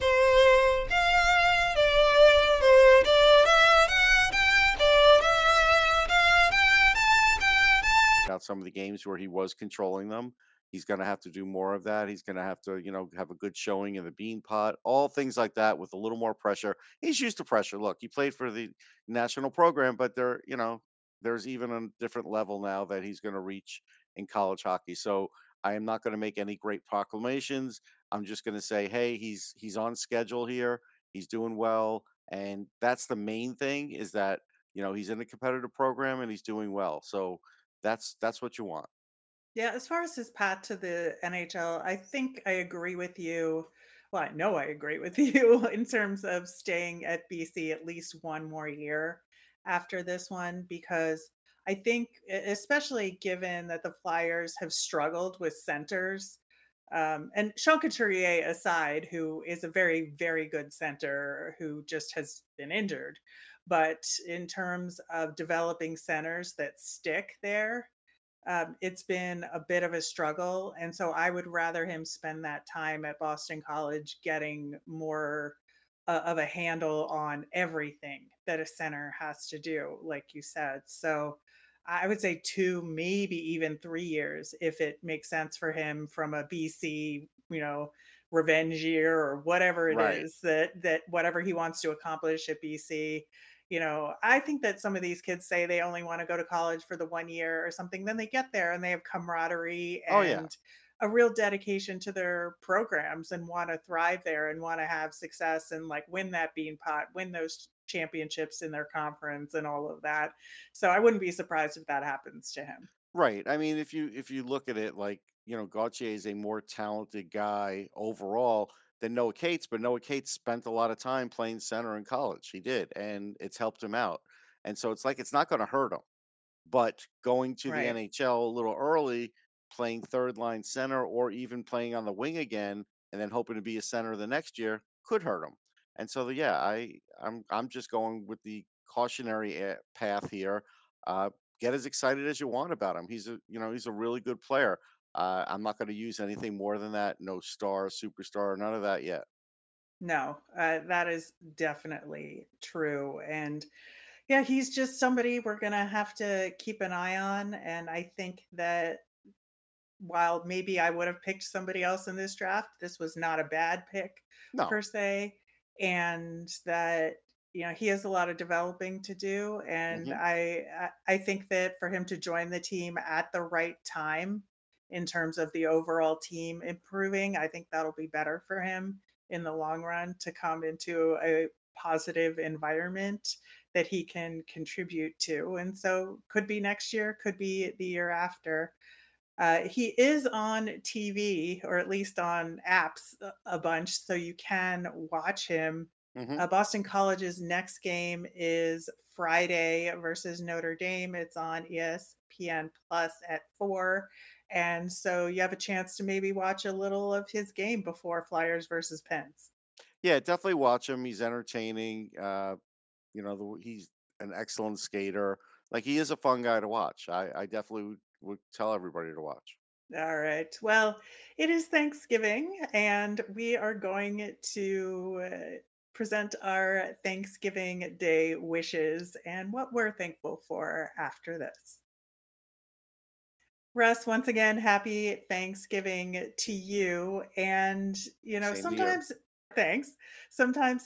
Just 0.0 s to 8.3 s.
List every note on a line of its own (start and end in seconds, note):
0.00 0.87 C5
0.90 1.75 F5
1.75 2.60 D5
2.60 3.04 C5
3.04 3.45 D5
3.45 3.88 E5
3.88 4.31 F#5
4.32 4.75 G5
4.79 5.21 D5
5.21 6.08 E5
6.08 6.51 F5
6.51 6.94 G5
6.95 7.38 A5
7.40 7.82 G5
7.82 8.25 A5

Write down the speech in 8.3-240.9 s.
out some of the games where he was controlling them. He's going to have to do more of that. He's going to have to, you know, have a good showing in the Beanpot, all things like that with a little more pressure. He's used to pressure. Look, he played for the national program, but there, you know, there's even a different level now that he's going to reach in college hockey. So I am not going to make any great proclamations. I'm just going to say, hey, he's he's on schedule here. He's doing well, and that's the main thing. Is that you know he's in a competitive program and he's doing well. So that's that's what you want. Yeah, as far as his path to the NHL, I think I agree with you. Well, I know I agree with you in terms of staying at BC at least one more year after this one, because I think, especially given that the Flyers have struggled with centers, um, and Sean Couturier aside, who is a very, very good center who just has been injured. But in terms of developing centers that stick there, um, it's been a bit of a struggle. And so I would rather him spend that time at Boston College getting more uh, of a handle on everything that a center has to do, like you said. So I would say two, maybe even three years if it makes sense for him from a BC, you know, revenge year or whatever it Right. is that that whatever he wants to accomplish at BC you know, I think that some of these kids say they only want to go to college for the one year or something. Then they get there and they have camaraderie Oh yeah. and a real dedication to their programs and want to thrive there and want to have success and like win that Beanpot, win those championships in their conference and all of that. So I wouldn't be surprised if that happens to him. Right. I mean, if you if you look at it like, you know, Gauthier is a more talented guy overall than Noah Cates, but Noah Cates spent a lot of time playing center in college. He did, and it's helped him out. And so it's like it's not going to hurt him. But going to the NHL a little early, playing third line center or even playing on the wing again and then hoping to be a center the next year could hurt him. And so yeah, I I'm I'm just going with the cautionary eh, path here. Uh get as excited as you want about him. He's a you know, he's a really good player. Uh, I'm not going to use anything more than that. No star, superstar, none of that yet. No, uh, that is definitely true. And yeah, he's just somebody we're going to have to keep an eye on. And I think that while maybe I would have picked somebody else in this draft, this was not a bad pick No, per se. And that, you know, he has a lot of developing to do. And hmm I, I I think that for him to join the team at the right time in terms of the overall team improving, I think that'll be better for him in the long run to come into a positive environment that he can contribute to. And so could be next year, could be the year after. Uh, he is on TV or at least on apps a bunch, so you can watch him. Hmm Uh, Boston College's next game is Friday versus Notre Dame. It's on ESPN Plus at four. And so you have a chance to maybe watch a little of his game before Flyers versus Pens. Yeah, definitely watch him. He's entertaining. Uh, you know, the, he's an excellent skater. Like he is a fun guy to watch. I, I definitely would, would tell everybody to watch. All right. Well, it is Thanksgiving, and we are going to present our Thanksgiving Day wishes and what we're thankful for after this. Russ, once again, happy Thanksgiving to you. And, you know, Same to you. Thanks. Sometimes